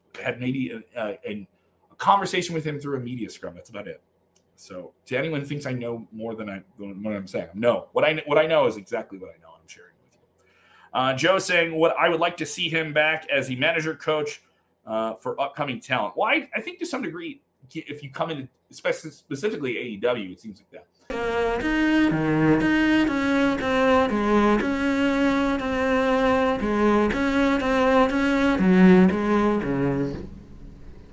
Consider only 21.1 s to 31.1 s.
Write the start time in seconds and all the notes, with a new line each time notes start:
21.10 A#3
21.61 D#4
22.11 D#3
22.60 D#4
23.07 C#4
23.61 C4
24.09 G#3
24.60 C#4
25.59 C4
26.60 G#3
27.13 C#4
27.60 C4
28.10 C#4
28.58 F#3
29.11 G#3
29.63 C#3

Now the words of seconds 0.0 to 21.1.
I've had maybe a, a, a, conversation with him through a media scrum. That's about it. So to anyone who thinks I know more than I what I'm saying, no. What I what I know is exactly what I know. I'm sharing with you. Uh, Joe saying what I would like to see him back as the manager coach uh, for upcoming talent. Well, I, I think to some degree if you come in specifically AEW, it seems like that